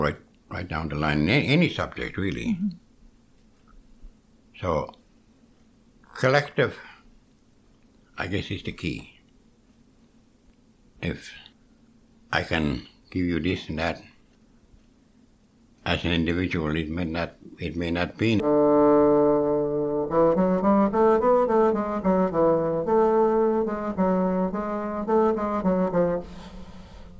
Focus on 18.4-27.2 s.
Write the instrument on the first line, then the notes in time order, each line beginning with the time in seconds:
bassoon
18.40 D3
20.09 E3
20.35 F#3
20.61 G3
20.92 A3
21.20 B3
21.47 A3
21.73 G#3
22.03 F#3
22.31 E3
22.85 A3
23.65 G#3
23.97 F#3
24.51 G#3
25.06 A3
25.35 G#3
25.62 F#3
25.92 F3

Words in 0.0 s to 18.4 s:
right, right down the line in any, any subject, really. Mm-hmm. So, collective, I guess, is the key. If I can give you this and that, as an individual, it may not it may not mean